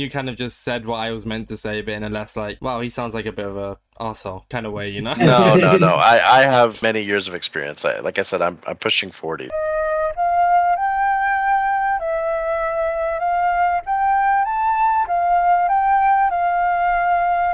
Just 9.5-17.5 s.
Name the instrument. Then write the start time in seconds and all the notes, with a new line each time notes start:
flute
9.50 D#5
10.15 F5
10.75 G5
11.99 E5
13.19 F5
13.85 G5
14.44 A5
15.07 F5
15.68 G5
16.30 F5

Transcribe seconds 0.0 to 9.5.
you kind of just said what I was meant to say, but in a less like, wow, he sounds like a bit of a also kind of way, you know? no, no, no. I, I have many years of experience. I, like I said, I'm, I'm pushing 40.